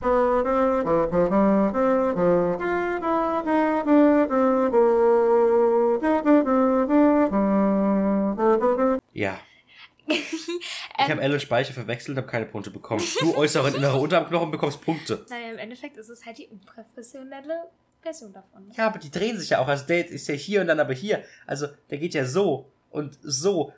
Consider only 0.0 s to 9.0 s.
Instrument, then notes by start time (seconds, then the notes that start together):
bassoon
0.02 B3
0.44 C4
0.84 E3
1.11 F3
1.29 G3
1.72 C4
2.14 F3
2.58 F4
3.01 E4
3.45 D#4
3.85 D4
4.29 C4
4.71 A#3
6.01 D#4
6.24 D4
6.44 C4
6.87 D4
7.30 G3
8.36 A3
8.59 B3
8.76 C4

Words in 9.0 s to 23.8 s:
ja. Ich Ähm, habe Ellen Speicher verwechselt und habe keine Punkte bekommen. Du äußere und innere Unterarmknochen bekommst Punkte. naja, im Endeffekt ist es halt die unprofessionelle Version davon. Ja, aber die drehen sich ja auch. Also der ist ja hier und dann aber hier. Also der geht ja so und so.